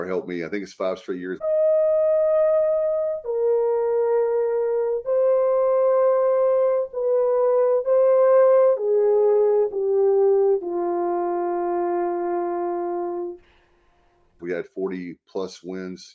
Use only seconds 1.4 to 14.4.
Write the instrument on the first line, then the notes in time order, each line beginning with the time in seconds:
horn
1.40 D#5
3.24 A#4
5.04 C5
6.93 B4
7.84 C5
8.77 G#4
9.71 G4
10.61 F4